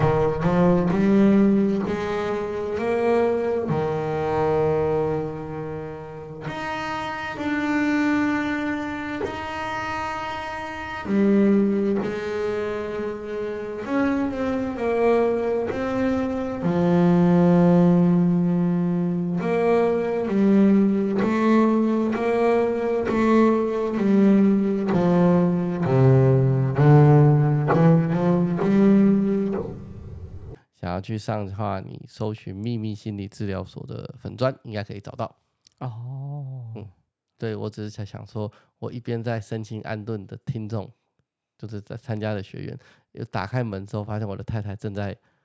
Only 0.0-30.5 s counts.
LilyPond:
\new Staff \with { instrumentName = "double bass" } { \time 4/4 \tempo 4 = 65 dis8 f8 g4 gis4 ais4 | dis2. dis'4 | d'2 dis'2 | g4 gis2 cis'8 c'8 |
ais4 c'4 f2~ | f4 ais4 g4 a4 | ais4 a4 g4 f4 | c4 d4 e8 f8 g4 | }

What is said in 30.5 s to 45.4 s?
想要去上的话，你搜寻秘密心理治疗所的粉专，应该可以找到。哦，嗯，对，我只是在想说，我一边在身心安顿的听众，就是在参加的学员，又打开门之后，发现我的太太正在